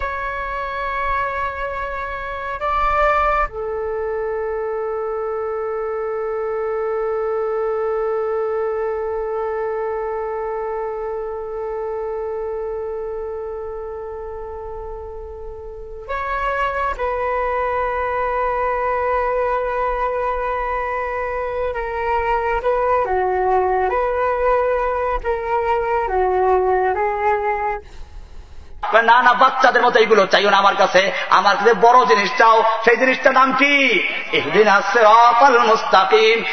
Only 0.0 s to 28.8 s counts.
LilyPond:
\new Staff \with { instrumentName = "flute" } { \time 4/4 \tempo 4 = 69 cis''2. d''4 | a'1~ | a'1~ | a'1~ |
a'2~ a'8 cis''4 b'8~ | b'1~ | b'4 ais'4 b'8 fis'4 b'8~ | b'4 ais'4 fis'4 gis'4 | }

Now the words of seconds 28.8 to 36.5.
না না, বাচ্চাদের মতো এইগুলো চাইও না আমার কাছে। আমার কাছে বড় জিনিস চাও, সেই জিনিসটার নাম কি? মুস্তাকিম।